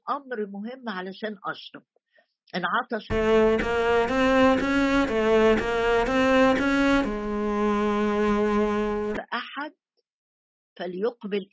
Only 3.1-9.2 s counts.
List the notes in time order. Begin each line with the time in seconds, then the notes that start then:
3.10 A3
3.61 A#3
4.08 C4
4.60 C#4
5.08 A3
5.59 A#3
6.06 C4
6.58 C#4
7.04 G#3